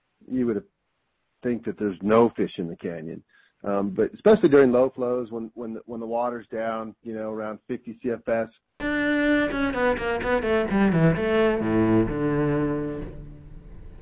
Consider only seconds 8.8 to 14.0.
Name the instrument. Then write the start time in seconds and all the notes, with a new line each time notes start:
cello
8.80 D4
9.51 C#4
9.73 B3
9.97 A#3
10.23 B3
10.42 A3
10.70 G3
10.92 E3
11.16 A3
11.61 A2
12.08 D3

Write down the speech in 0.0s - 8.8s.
you would think that there's no fish in the canyon. Um, but especially during low flows, when when the, when the water's down, you know, around 50 CFS,